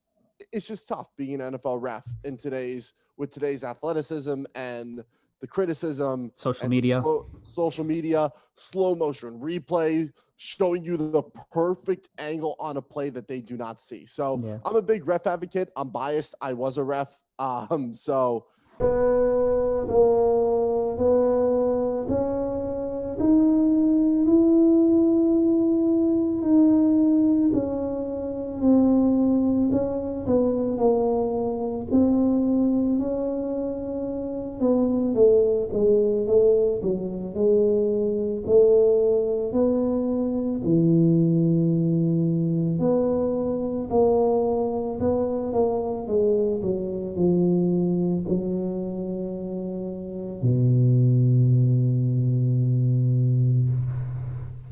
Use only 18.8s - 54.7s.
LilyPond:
\new Staff \with { instrumentName = "tuba" } { \time 4/4 \tempo 4 = 55 b4 ais4 b4 cis'4 | dis'4 e'2 dis'4 | cis'4 c'4 cis'8 b8 ais4 | c'4 cis'4. b8 a8 gis8 |
a8 fis8 gis4 a4 b4 | e2 b4 ais4 | b8 ais8 gis8 fis8 f4 fis4~ | fis4 b,2. | }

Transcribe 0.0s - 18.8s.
it's just tough being an NFL ref in today's with today's athleticism and the criticism social media slow- social media, slow motion replay, showing you the perfect angle on a play that they do not see. So Yeah. I'm a big ref advocate. I'm biased. I was a ref. Um, so